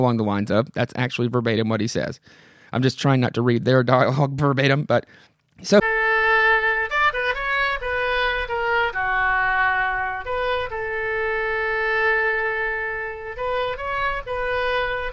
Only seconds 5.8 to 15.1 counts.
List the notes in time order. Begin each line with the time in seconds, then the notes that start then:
5.80 A4
6.90 D5
7.13 B4
7.34 C#5
7.81 B4
8.48 A#4
8.93 F#4
10.25 B4
10.70 A4
13.37 B4
13.77 C#5
14.26 B4